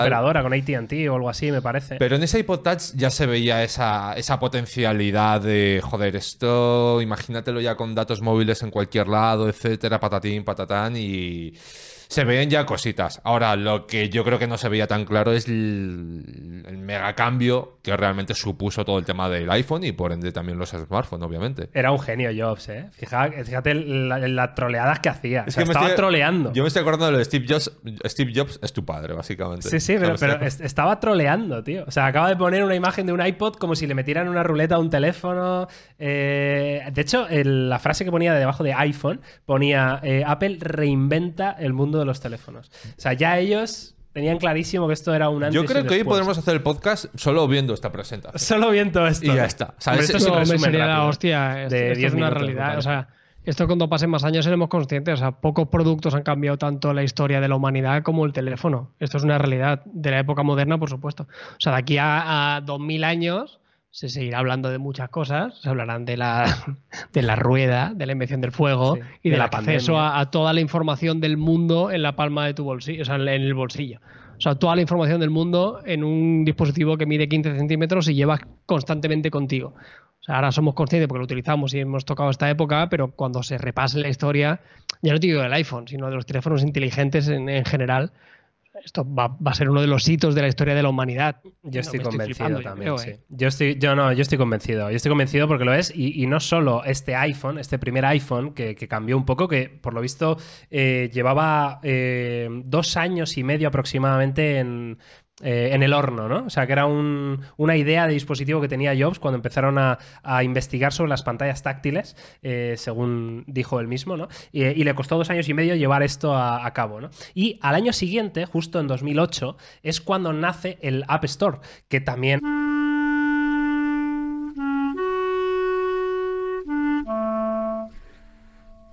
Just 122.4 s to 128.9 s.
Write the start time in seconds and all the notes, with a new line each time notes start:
122.40 D4
124.54 C#4
124.94 F#4
126.64 D4
127.04 A3